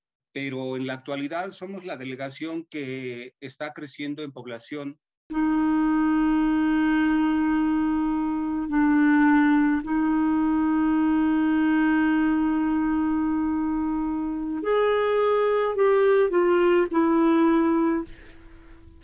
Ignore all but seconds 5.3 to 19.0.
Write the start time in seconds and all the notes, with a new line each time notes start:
5.30 D#4
8.68 D4
9.83 D#4
14.62 G#4
15.75 G4
16.30 F4
16.91 E4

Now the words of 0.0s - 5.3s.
pero en la actualidad somos la delegación que está creciendo en población